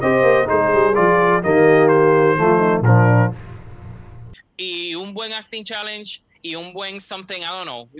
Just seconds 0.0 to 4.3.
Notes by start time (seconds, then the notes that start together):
0.00 C4 G4 C5 D#5
0.22 A#3
0.45 G#3 D#4 G#4 C5
0.73 G3
0.94 F3 F4 D5
1.42 D#3 A#3 G4 D#5
1.88 C5
2.36 F3 A3 F4
2.58 D#4
2.81 A#2 F3 D4 A#4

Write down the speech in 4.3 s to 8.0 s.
y un buen acting challenge y un buen something, I don't know.